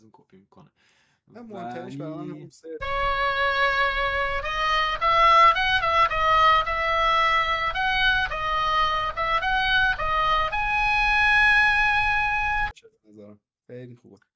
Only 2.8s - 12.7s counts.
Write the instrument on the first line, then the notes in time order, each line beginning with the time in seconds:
oboe
2.80 C#5
4.42 D#5
5.00 E5
5.54 F#5
5.81 E5
6.09 D#5
6.65 E5
7.74 F#5
8.29 D#5
9.16 E5
9.41 F#5
9.98 D#5
10.51 G#5